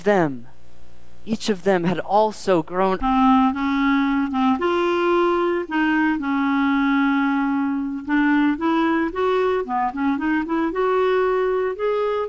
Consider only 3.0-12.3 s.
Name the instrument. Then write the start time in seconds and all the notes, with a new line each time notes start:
clarinet
3.01 C4
3.53 C#4
4.31 C4
4.59 F4
5.68 D#4
6.18 C#4
8.05 D4
8.57 E4
9.12 F#4
9.65 B3
9.92 C#4
10.17 D#4
10.45 E4
10.72 F#4
11.75 G#4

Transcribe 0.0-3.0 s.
them, each of them had also grown